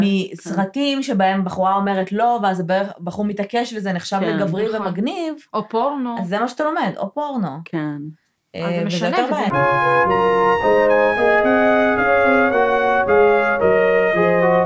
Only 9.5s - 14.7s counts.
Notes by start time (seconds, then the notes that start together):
9.50 C#3 F4 C#5 G#5
9.81 B4
10.04 F#3 A#4 A#5
10.61 G#3 D#4 C5
10.89 G#5
11.16 A#3 G#4 D#5
11.43 C4 F#5
11.97 C#4 C#5 F5
12.24 C4
12.51 A#3 F#4 F#5
13.06 G#3 G#4 F5
13.59 F#3 A#4 D#5
14.13 F3 G#4 C5
14.42 F#4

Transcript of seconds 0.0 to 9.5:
מסרטים שבהם בחורה אומרת לא, ואז הבחור מתעקש וזה נחשב כן, לגברי נכון. ומגניב, או פורנו, אז זה מה שאתה לומד, או פורנו. כן. אז אה, זה וזה משנה, וזה.